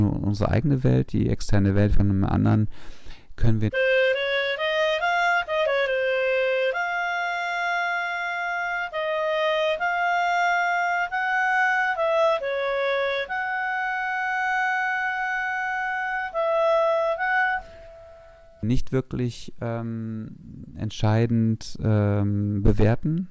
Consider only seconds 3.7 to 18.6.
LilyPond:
\new Staff \with { instrumentName = "clarinet" } { \time 4/4 \tempo 4 = 138 c''4 cis''4 dis''4 f''4 | dis''8 cis''8 c''2 f''4~ | f''1 | dis''2 f''2~ |
f''4 fis''2 e''4 | cis''2 fis''2~ | fis''1~ | fis''4 e''2 fis''4 | }